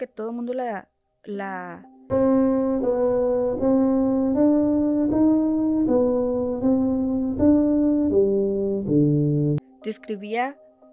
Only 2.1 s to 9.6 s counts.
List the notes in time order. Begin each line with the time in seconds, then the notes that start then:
2.10 C4
2.82 B3
3.60 C4
4.34 D4
5.11 D#4
5.87 B3
6.61 C4
7.39 D4
8.10 G3
8.87 D3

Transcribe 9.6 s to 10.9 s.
describía